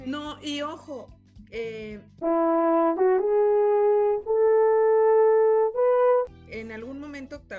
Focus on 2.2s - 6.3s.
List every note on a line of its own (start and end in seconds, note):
2.21 2.96 E4
2.96 3.19 F#4
3.19 4.20 G#4
4.25 5.74 A4
5.74 6.25 B4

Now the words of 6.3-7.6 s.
en algún momento,